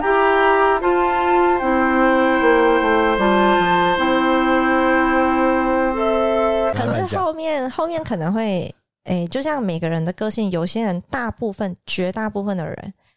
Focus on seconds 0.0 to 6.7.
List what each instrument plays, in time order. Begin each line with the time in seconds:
0.00 bassoon E4, oboe G4, clarinet G4, flute A#5
0.80 clarinet F4, bassoon F4, oboe C5, flute A5
1.58 bassoon C4, clarinet E4, flute G5
2.41 bassoon A#3
2.81 bassoon A3
3.17 bassoon G3, clarinet F4, flute A5
3.58 bassoon F3
3.96 bassoon C4, clarinet E4, flute G5
5.93 clarinet A4, flute E5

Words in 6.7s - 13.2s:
可是后面后面可能会，哎、欸，就像每个人的个性，有些人大部分绝大部分的人，